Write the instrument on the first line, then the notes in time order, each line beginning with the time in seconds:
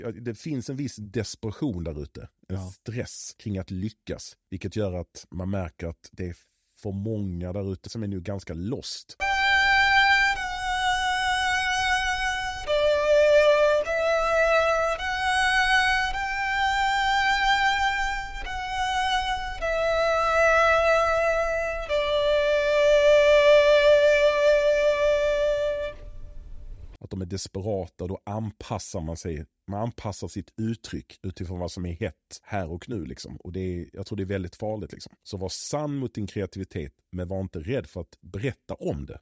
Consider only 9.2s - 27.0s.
violin
9.20 G5
10.35 F#5
12.67 D5
13.85 E5
14.98 F#5
16.13 G5
18.45 F#5
19.61 E5
21.88 D5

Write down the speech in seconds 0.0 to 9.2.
det finns en viss desperation där ute. En ja. stress kring att lyckas. Vilket gör att man märker att det är för många där ute som är nu ganska lost.